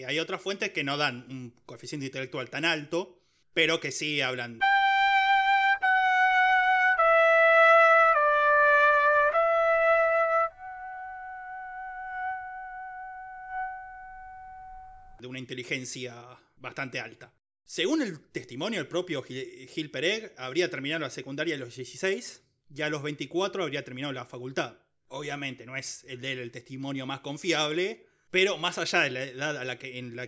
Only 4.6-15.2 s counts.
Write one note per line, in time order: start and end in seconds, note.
4.60 5.78 G5
5.81 6.97 F#5
6.97 8.13 E5
8.13 9.31 D5
9.32 10.50 E5
10.50 15.19 F#5